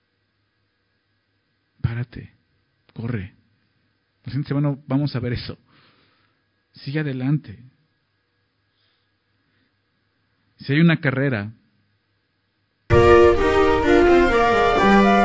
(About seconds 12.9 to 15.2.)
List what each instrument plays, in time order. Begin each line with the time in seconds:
12.90 double bass A#3, viola F4 A#4, flute D5
13.34 viola D#4 G4, flute A#4
13.40 double bass D#4
13.82 double bass D4, viola F4 A#4, flute F5
14.07 double bass C4, viola C5
14.29 double bass A#3, viola A#4 D5
14.52 double bass G#3
14.78 double bass G3, viola B4, flute G5
15.03 flute F5